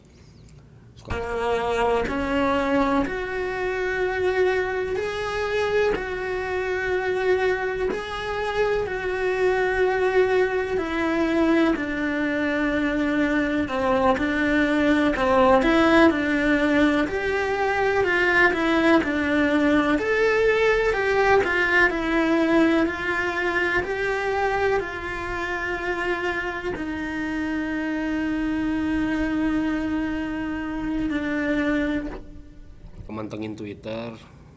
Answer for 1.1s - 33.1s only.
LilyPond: \new Staff \with { instrumentName = "cello" } { \time 4/4 \tempo 4 = 62 ais4 cis'4 fis'2 | gis'4 fis'2 gis'4 | fis'2 e'4 d'4~ | d'4 c'8 d'4 c'8 e'8 d'8~ |
d'8 g'4 f'8 e'8 d'4 a'8~ | a'8 g'8 f'8 e'4 f'4 g'8~ | g'8 f'2 dis'4.~ | dis'2. d'4 | }